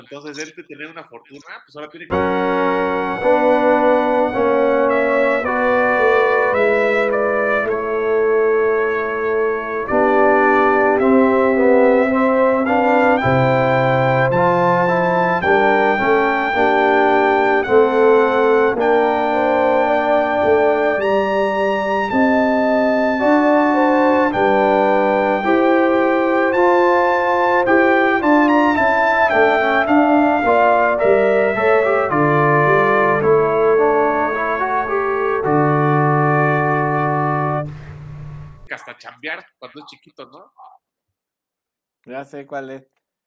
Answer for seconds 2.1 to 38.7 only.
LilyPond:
<<
  \new Staff \with { instrumentName = "trumpet" } { \time 4/4 \tempo 4 = 54 fis''2~ fis''8 e''8 d''4 | e''8 d''8 cis''2 d''4 | e''4. f''8 g''4 a''4 | g''2 fis''4 g''4~ |
g''4 ais''4 a''2 | g''2 a''4 g''8 a''16 ais''16 | a''8 g''8 f''4 e''4 d''4 | cis''2 d''2 | }
  \new Staff \with { instrumentName = "horn" } { \time 4/4 ais'4 b'4 cis''4 b'4~ | b'4 a'2 g'4~ | g'4 c''8 b'8 c''2 | ais'8 a'8 g'4 a'4 ais'8 c''8 |
d''2 dis''4 d''8 c''8 | b'4 c''2~ c''8 d''8 | e''4. d''4 cis''8 a'4~ | a'1 | }
  \new Staff \with { instrumentName = "trombone" } { \time 4/4 cis'4 d'4 cis'4 fis'4 | e'2. d'4 | c'8 b8 c'8 d'8 e'4 f'8 e'8 | d'8 cis'8 d'4 c'4 d'4~ |
d'4 g'2 fis'4 | d'4 g'4 f'4 g'8 f'8 | e'8 d'16 cis'16 d'8 f'8 ais'8 a'16 g'16 f'4 | e'8 d'8 e'16 fis'16 g'8 fis'2 | }
  \new Staff \with { instrumentName = "tuba" } { \time 4/4 fis4 b4 ais4 b8 a8 | gis4 a2 b4 | c'2 c4 f4 | g8 a8 ais4 a4 ais4~ |
ais8 a8 g4 c'4 d'4 | g4 e'4 f'4 e'8 d'8 | cis'8 a8 d'8 ais8 g8 a8 d8 g8 | a2 d2 | }
>>